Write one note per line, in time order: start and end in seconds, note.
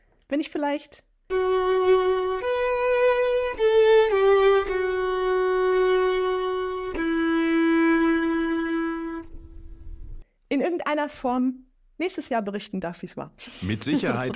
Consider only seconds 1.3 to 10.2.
1.30 2.41 F#4
2.41 3.54 B4
3.57 4.10 A4
4.10 4.67 G4
4.68 6.94 F#4
6.96 9.22 E4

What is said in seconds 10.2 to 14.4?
in irgendeiner Form nächstes Jahr berichten darf, wie es war. Mit Sicherheit.